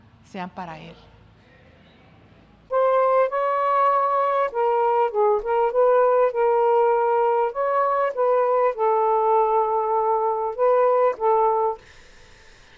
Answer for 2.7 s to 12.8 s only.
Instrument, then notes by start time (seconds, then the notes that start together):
saxophone
2.70 C5
3.29 C#5
4.51 A#4
5.10 G#4
5.42 A#4
5.72 B4
6.31 A#4
7.52 C#5
8.14 B4
8.74 A4
10.55 B4
11.17 A4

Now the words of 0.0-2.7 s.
sean para Él.